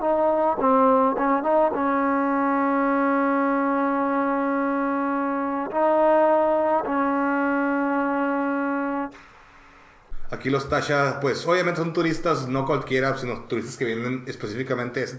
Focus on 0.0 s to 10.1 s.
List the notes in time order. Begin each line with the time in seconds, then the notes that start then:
0.00 D#4
0.59 C4
1.17 C#4
1.43 D#4
1.74 C#4
5.71 D#4
6.85 C#4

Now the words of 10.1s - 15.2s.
Aquí los tacha, pues obviamente son turistas, no cualquiera, sino turistas que vienen específicamente a